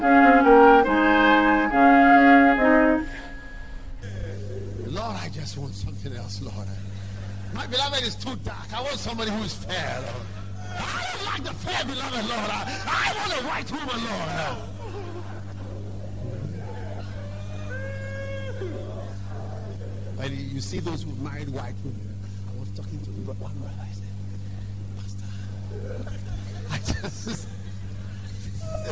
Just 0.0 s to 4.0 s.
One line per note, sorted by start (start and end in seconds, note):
0.00 0.22 C#4
0.00 0.84 C#4
0.00 0.43 G#4
0.00 0.42 F5
0.22 0.43 C4
0.43 0.85 A#3
0.43 0.83 A#4
0.43 0.85 G5
0.83 1.71 G#3
0.83 1.68 D#4
0.83 1.68 C5
0.83 1.71 G#5
1.69 2.13 C#3
1.69 2.55 C#4
1.69 2.96 G#4
1.69 2.56 F5
2.14 2.56 C#4
2.56 2.98 C4
2.56 3.02 D#4
2.56 2.99 D#5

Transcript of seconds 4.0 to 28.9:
Lord, I just want something else, Lord. My beloved is too dark. I want somebody who is fair, Lord. I don't like the fair beloved, Lord. I, I want a white woman, Lord. When you see those who married white women, I was talking to one brother. I said, Pastor, I just.